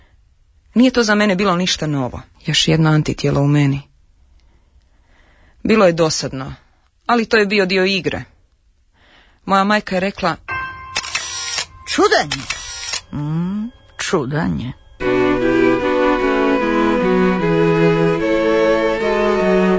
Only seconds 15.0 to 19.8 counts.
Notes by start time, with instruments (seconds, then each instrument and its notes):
15.00 cello B2, viola D4, violin F#4 B4
15.40 viola E4, violin G4
15.79 cello B3, viola D4, violin F#4
16.20 cello A3, viola C#4
16.59 cello G#3, viola B3, violin E4
17.01 cello F#3, violin F#4
17.38 cello E3, viola E4, violin G#4
18.20 cello A3, violin A4 C#5
18.99 cello G#3, viola F#4, violin D#5
19.41 cello F#3